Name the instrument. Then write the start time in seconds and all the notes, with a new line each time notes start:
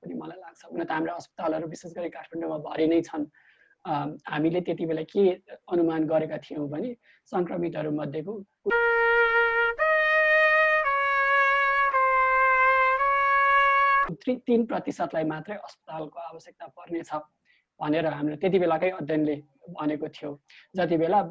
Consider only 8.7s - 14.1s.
trumpet
8.70 A#4
9.78 D#5
10.84 C#5
11.92 C5
12.98 C#5